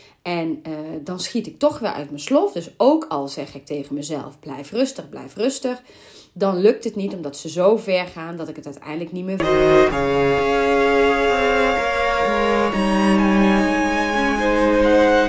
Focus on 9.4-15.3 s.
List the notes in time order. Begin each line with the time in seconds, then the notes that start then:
9.40 D#3 F#4 C5 D#5
9.90 C#3 G#4 C#5 F5
10.39 C#4
11.29 C4
11.77 A#3 A#4
12.25 G#3
12.71 G3 D#4 A#5
13.18 G#5
13.63 G#3
14.14 C#4
14.37 D#4 C5
14.84 F#5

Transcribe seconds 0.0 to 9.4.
En uh, dan schiet ik toch weer uit mijn slof. Dus ook al zeg ik tegen mezelf: blijf rustig, blijf rustig. Dan lukt het niet omdat ze zo ver gaan dat ik het uiteindelijk niet meer